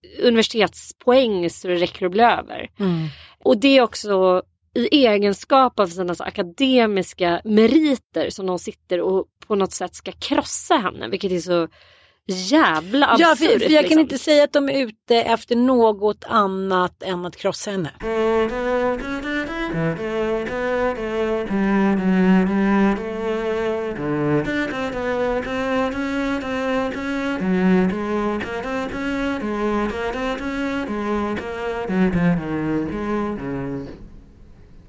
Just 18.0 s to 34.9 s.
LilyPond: \new Staff \with { instrumentName = "cello" } { \time 4/4 \tempo 4 = 121 a4 b4 cis'8 d'8 e'8 e8 | a4 b4 a4 g4 | fis4 g4 a2 | d4 d'8 c'8 b4 c'4 |
cis'4 c'4 cis'4 fis4 | gis4 ais8 c'8 cis'4 gis4 | ais8 c'8 cis'4 gis4 ais4 | fis8 f8 dis4 gis4 cis4 | }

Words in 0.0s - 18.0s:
universitetspoäng så det räcker och blir över. Mm. Och det är också i egenskap av sina så akademiska meriter som de sitter och på något sätt ska krossa henne. Vilket är så jävla absurt. Ja, för, för jag kan liksom. inte säga att de är ute efter något annat än att krossa henne.